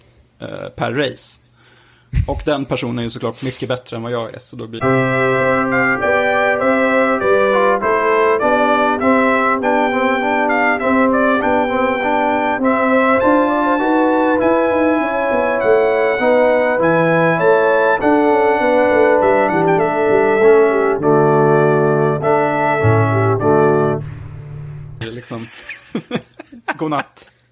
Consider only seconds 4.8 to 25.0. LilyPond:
<<
  \new Staff \with { instrumentName = "trumpet" } { \time 4/4 \tempo 4 = 100 e''4. f''8 g''4 e''4 | d''4 c''4 d''4 e''4 | g''4. f''8 e''8 d''8 g''4~ | g''4 e''4 a''2 |
gis''2 fis''2 | gis''4 a''4 fis''2 | e''8 fis''16 g''16 e''2 d''4~ | d''4 e''2 d''4 | }
  \new Staff \with { instrumentName = "horn" } { \time 4/4 c''2 d''4 c''4 | b'4 a'4 g'2~ | g'1~ | g'4. c''4 d''16 c''16 b'4~ |
b'4 cis''2 b'4~ | b'4 cis''4 a'4 b'4~ | b'8 g'8 a'4. g'8 fis'4~ | fis'4 a'4. g'8 fis'4 | }
  \new Staff \with { instrumentName = "trombone" } { \time 4/4 g'1~ | g'8 f'8 e'4 d'4 c'4 | d'8 c'8 d'4 c'4 d'8 c'8 | d'4 c'4 f'4 fis'4 |
e'2. dis'4 | e'2 d'2~ | d'2 cis'4 a4~ | a4 d'4 cis'4 a4 | }
  \new Staff \with { instrumentName = "tuba" } { \time 4/4 c4 c'4 b4 c'4 | g4 a4 b4 c'4 | b2 c'4 b4~ | b4 c'4 d'4 dis'4 |
e'8 dis'8 cis'8 b8 a4 b4 | e4 a4 d'8 cis'8 b8 a8 | g8 e8 a8 g8 a4 d4~ | d4 a4 a,4 d4 | }
>>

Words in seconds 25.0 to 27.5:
det liksom godnatt